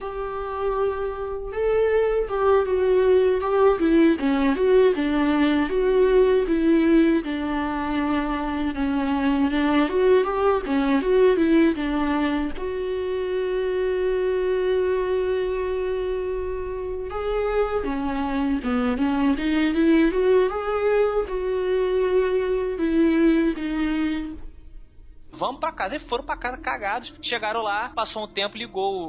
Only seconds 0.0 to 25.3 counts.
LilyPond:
\new Staff \with { instrumentName = "viola" } { \time 4/4 \tempo 4 = 79 g'2 a'4 g'8 fis'8~ | fis'8 g'8 e'8 cis'8 fis'8 d'4 fis'8~ | fis'8 e'4 d'2 cis'8~ | cis'8 d'8 fis'8 g'8 cis'8 fis'8 e'8 d'8~ |
d'8 fis'2.~ fis'8~ | fis'2~ fis'8 gis'4 cis'8~ | cis'8 b8 cis'8 dis'8 e'8 fis'8 gis'4 | fis'2 e'4 dis'4 | }